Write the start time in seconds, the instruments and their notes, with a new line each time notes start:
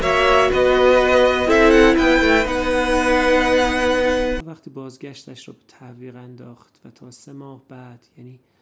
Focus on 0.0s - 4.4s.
0.00 cello A#3, viola F#4, violin C#5 E5
0.50 cello B3, violin B4 D#5
1.46 cello C4, viola E4, violin A4 E5
1.70 violin F#5
1.95 cello B3, violin B4 G5
2.20 cello A3
2.44 cello B3, viola D#4, violin F#5